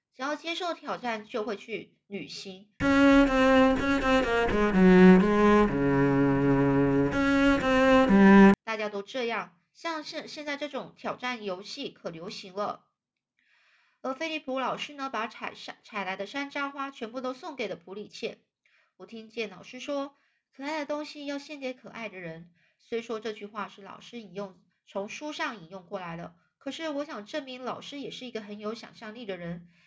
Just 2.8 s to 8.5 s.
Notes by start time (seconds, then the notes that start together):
2.81 C#4
3.27 C4
3.79 C#4
4.02 C4
4.23 A#3
4.50 G#3
4.73 F#3
5.20 G#3
5.68 C#3
7.12 C#4
7.61 C4
8.08 G3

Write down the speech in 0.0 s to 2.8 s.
只要接受挑战就会去旅行。